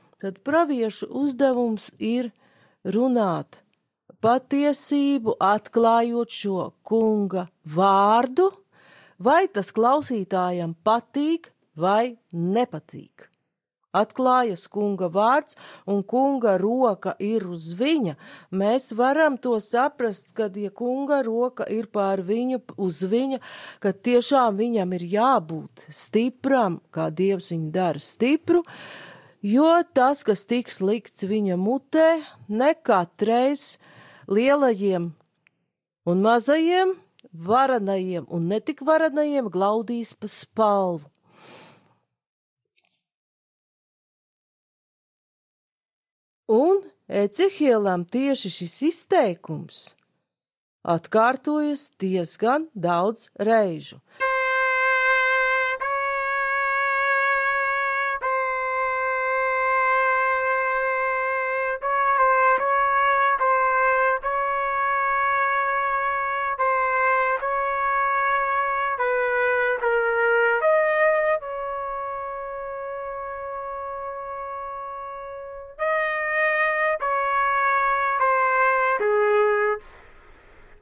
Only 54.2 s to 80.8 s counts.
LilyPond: \new Staff \with { instrumentName = "trumpet" } { \time 4/4 \tempo 4 = 75 c''2 cis''2~ | cis''4 c''2.~ | c''4. cis''8 c''8 cis''4 c''8~ | c''8 cis''2. c''8~ |
c''8 cis''2 b'4 ais'8~ | ais'8 dis''4 cis''2~ cis''8~ | cis''2. dis''4~ | dis''8 cis''4. c''4 gis'4 | }